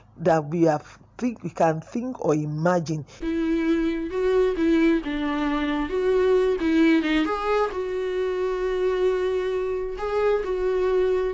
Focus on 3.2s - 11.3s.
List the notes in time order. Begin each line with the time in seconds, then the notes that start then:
3.22 E4
4.10 F#4
4.56 E4
5.04 D4
5.89 F#4
6.60 E4
7.02 D#4
7.25 G#4
7.71 F#4
9.98 G#4
10.44 F#4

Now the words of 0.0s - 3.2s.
that we have think we can think or imagine.